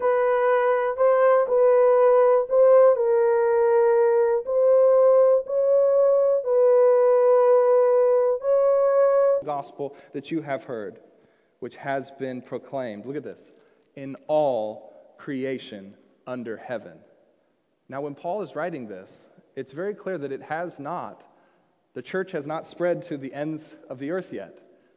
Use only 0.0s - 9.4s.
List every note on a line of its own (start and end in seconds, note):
0.00 0.97 B4
0.97 1.46 C5
1.48 2.47 B4
2.49 2.96 C5
2.96 4.44 A#4
4.45 5.44 C5
5.46 6.44 C#5
6.44 8.40 B4
8.40 9.40 C#5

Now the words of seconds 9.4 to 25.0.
gospel that you have heard, which has been proclaimed. Look at this in all creation under heaven. Now, when Paul is writing this, it's very clear that it has not the church has not spread to the ends of the earth yet,